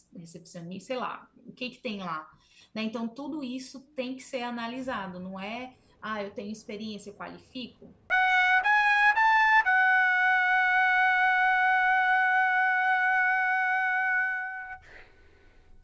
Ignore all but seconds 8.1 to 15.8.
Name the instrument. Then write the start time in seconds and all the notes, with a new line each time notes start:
trumpet
8.10 F#5
8.63 G#5
9.15 A5
9.64 F#5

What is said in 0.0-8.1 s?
recepcionista, sei lá, o que que tem lá, né? Então, tudo isso tem que ser analisado, não é, ah, eu tenho experiência, eu qualifico?